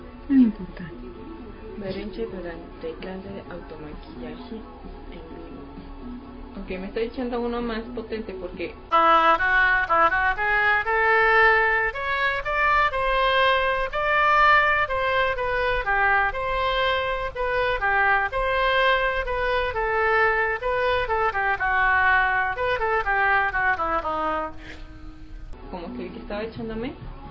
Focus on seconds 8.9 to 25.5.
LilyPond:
\new Staff \with { instrumentName = "oboe" } { \time 4/4 \tempo 4 = 123 e'4 fis'4 e'8 fis'8 gis'4 | a'2~ a'16 cis''4 d''8.~ | d''16 c''2 d''4.~ d''16~ | d''16 c''4 b'4 g'4 c''8.~ |
c''4~ c''16 b'4 g'4 c''8.~ | c''4~ c''16 b'4 a'4.~ a'16 | b'4 a'8 g'8 fis'2 | b'8 a'8 g'4 fis'8 e'8 dis'4 | }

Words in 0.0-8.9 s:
No me importa. Berrinche durante clase de automaquillaje. Ok, me estoy echando uno más potente porque